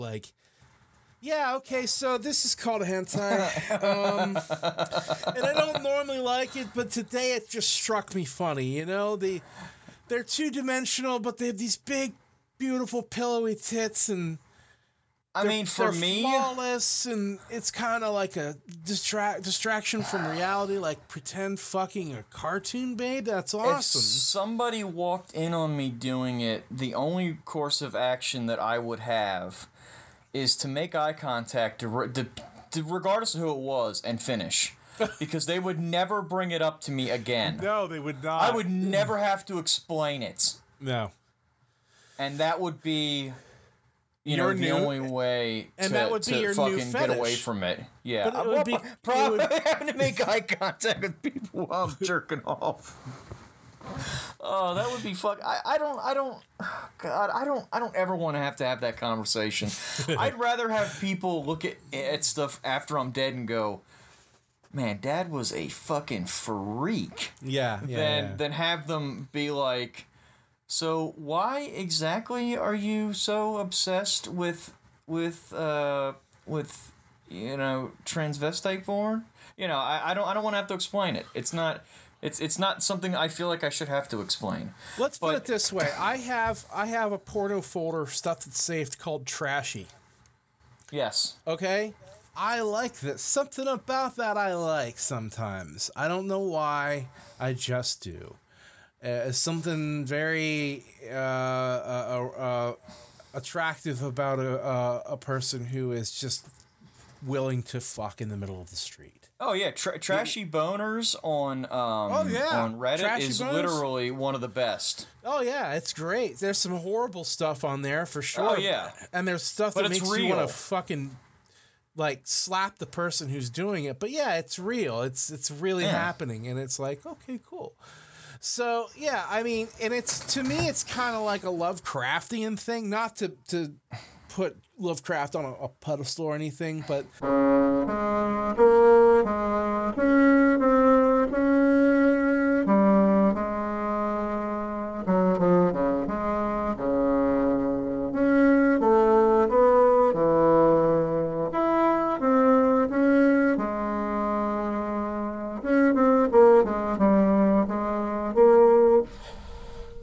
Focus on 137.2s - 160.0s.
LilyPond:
\new Staff \with { instrumentName = "bassoon" } { \time 4/4 \tempo 4 = 88 cis4 gis4 ais4 gis4 | cis'4 c'4 cis'2 | g4 gis2~ gis8 fis8 | f8 cis8 gis4 cis2 |
cis'4 a4 b4 e4~ | e4 e'4 c'4 cis'4 | gis2. cis'8 c'8 | ais8 gis8 g4 gis4 ais4 | }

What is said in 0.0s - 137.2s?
Like, yeah, okay, so this is called a hentai. um, and I don't normally like it, but today it just struck me funny. You know, the they're two dimensional, but they have these big, beautiful, pillowy tits and I mean, for me, flawless, and it's kind of like a distract distraction from reality, like pretend fucking a cartoon babe. That's if awesome. somebody walked in on me doing it, the only course of action that I would have is to make eye contact, to, re- to, to, regardless of who it was, and finish. because they would never bring it up to me again. No, they would not. I would never have to explain it. no. and that would be you Your know the only way and to, that would be to your new fucking get away from it yeah But it I'm would be- probably would- having to make eye contact with people while i'm jerking off oh that would be fuck I, I don't i don't god i don't i don't ever want to have to have that conversation i'd rather have people look at, at stuff after i'm dead and go man dad was a fucking freak Yeah, yeah. than yeah. than have them be like, so why exactly are you so obsessed with with uh with you know transvestite porn? You know, I, I don't I don't want to have to explain it. It's not it's it's not something I feel like I should have to explain. Let's put it this way: I have I have a porno folder stuff that's saved called Trashy. Yes. Okay. I like this. Something about that I like sometimes. I don't know why. I just do. Uh, it's something very uh, uh, uh, uh, attractive about a, uh, a person who is just willing to fuck in the middle of the street. Oh yeah, tra- trashy boners on um Oh, yeah. on Reddit Trashy is boners. literally one of the best. Oh yeah, it's great. There's some horrible stuff on there for sure. Oh, yeah. and there's stuff But that makes you want to fucking like slap the person who's doing it. But yeah, it's real. It's it's really Yeah. happening, and it's like okay, cool. So yeah, I mean, and it's to me, it's kind of like a Lovecraftian thing. Not to to put Lovecraft on a, a pedestal or anything, but